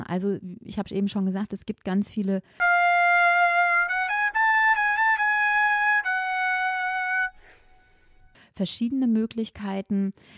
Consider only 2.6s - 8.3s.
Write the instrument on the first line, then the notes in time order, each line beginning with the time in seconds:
trumpet
2.60 F5
3.89 F#5
4.08 G#5
4.33 A5
4.75 G#5
4.97 A5
5.17 G#5
6.04 F#5